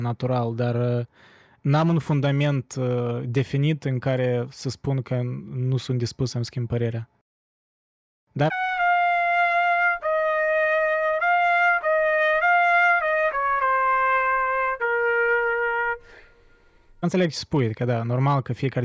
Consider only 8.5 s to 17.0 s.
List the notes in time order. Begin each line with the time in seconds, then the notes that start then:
8.50 F#5
8.79 F5
10.02 D#5
11.20 F5
11.82 D#5
12.41 F5
13.01 D#5
13.32 C#5
13.60 C5
14.79 A#4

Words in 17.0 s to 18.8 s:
înțeleg ce spui, că da, normal că fiecare